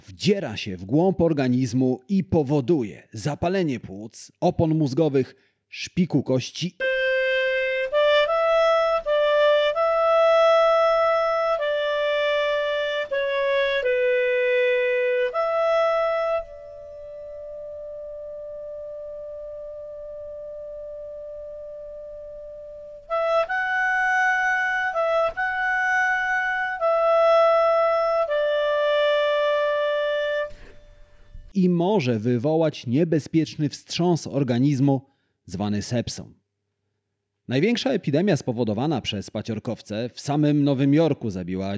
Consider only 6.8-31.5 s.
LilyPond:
\new Staff \with { instrumentName = "clarinet" } { \time 4/4 \tempo 4 = 81 c''4. d''8 e''4 d''4 | e''2~ e''8 d''4.~ | d''8 cis''4 b'2 e''8~ | e''4 d''2.~ |
d''1~ | d''2 e''8 fis''4.~ | fis''8 e''8 fis''2 e''4~ | e''4 d''2. | }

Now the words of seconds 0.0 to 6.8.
wdziera się w głąb organizmu i powoduje zapalenie płuc, opon mózgowych, szpiku kości